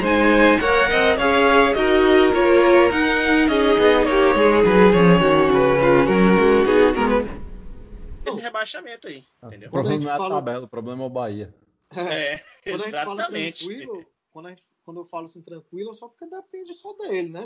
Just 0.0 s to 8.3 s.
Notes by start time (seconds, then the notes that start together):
0.00 G#3 D#4 C5 G#5
0.59 A#3 A#4 C#5 F#5
0.90 C4 D#5
1.16 C#4 G#4 C#5 F5
1.73 D#4 F#4 A#4 D#5
2.33 A#3 F4 C#5
2.90 D#4 F#5
3.47 C#4 G#4 D#5
3.78 B3
4.04 A#3 G4 C#5
4.35 G#3 G#4
4.64 F#3 B4
4.92 F3 C#4 C#5
5.20 D#3 F#4
5.51 C#3 B4
5.81 F4
6.06 F#3 F#4 A#4
6.37 G#3
6.65 B3 D#4 G#4
6.94 G#3 B3 A#4
7.08 B4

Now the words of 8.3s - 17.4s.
esse rebaixamento aí, O entendeu? Quando a problema não é a fala- tabela, o problema é o Bahia. É, Quando a gente fala exatamente. tranquilo, quando, gente- quando eu falo assim tranquilo, é só porque depende só dele, né?